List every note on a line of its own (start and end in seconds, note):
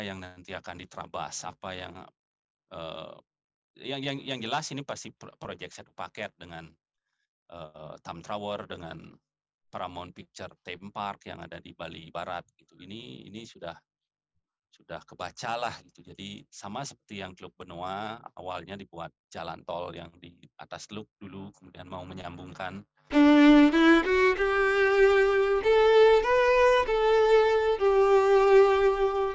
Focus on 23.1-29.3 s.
23.12 23.72 D4
23.72 24.03 E4
24.04 24.36 F#4
24.37 25.62 G4
25.63 26.22 A4
26.22 26.85 B4
26.86 27.78 A4
27.78 29.34 G4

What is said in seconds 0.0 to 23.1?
yang nanti akan diterabas, apa yang uh, yang yang yang jelas ini pasti proyek satu paket dengan uh, Tam Tower dengan Paramount Picture Theme Park yang ada di Bali Barat gitu. Ini ini sudah sudah kebacalah gitu. Jadi sama seperti yang Teluk Benua awalnya dibuat jalan tol yang di atas Teluk dulu kemudian mau menyambungkan